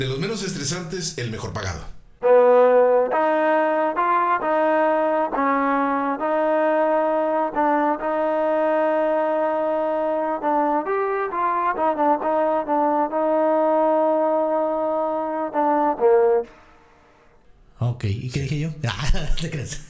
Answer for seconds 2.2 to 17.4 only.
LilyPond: \new Staff \with { instrumentName = "trombone" } { \time 4/4 \tempo 4 = 135 b2 dis'2 | f'4 dis'2 cis'4~ | cis'4 dis'2. | d'4 dis'2.~ |
dis'2~ dis'8 d'4 g'8~ | g'8 f'4 dis'8 d'8 dis'4 d'8~ | d'8 dis'2.~ dis'8~ | dis'2 d'4 ais4 | }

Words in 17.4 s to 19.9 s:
Ok. ¿Y qué dije yo? Ah, ¿te crees?